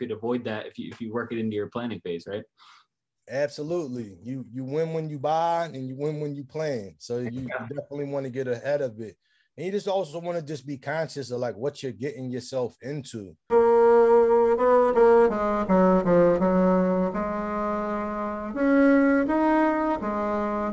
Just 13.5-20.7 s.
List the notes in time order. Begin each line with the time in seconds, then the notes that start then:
13.50 A#3
14.56 B3
14.94 A#3
15.29 G#3
15.68 F#3
16.04 F3
16.39 F#3
17.13 G#3
18.53 C#4
19.27 D#4
20.01 G#3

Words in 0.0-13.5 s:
could avoid that if you if you work it into your planning phase, right? Absolutely. You you win when you buy and you win when you plan. So you, yeah. definitely want to get ahead of it. and you just also want to just be conscious of like what you're getting yourself into.